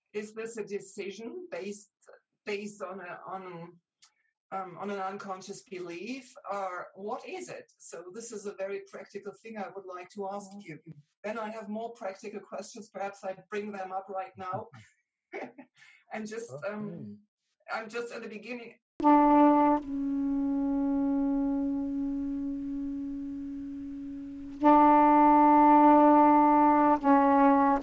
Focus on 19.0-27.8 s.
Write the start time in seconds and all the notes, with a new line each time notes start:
19.00 D4
19.79 C#4
24.58 D4
26.99 C#4